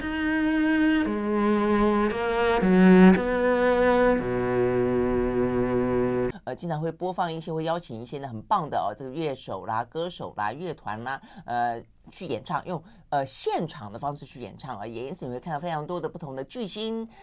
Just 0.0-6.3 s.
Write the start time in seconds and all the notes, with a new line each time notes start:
0.00 D#4
1.05 G#3
2.11 A#3
2.61 F#3
3.15 B3
4.19 B2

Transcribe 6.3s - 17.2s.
呃，经常会播放一些，会邀请一些呢很棒的哦，这个乐手啦、歌手啦、乐团啦，呃。去演唱，用呃现场的方式去演唱啊，也因此你会看到非常多的不同的巨星，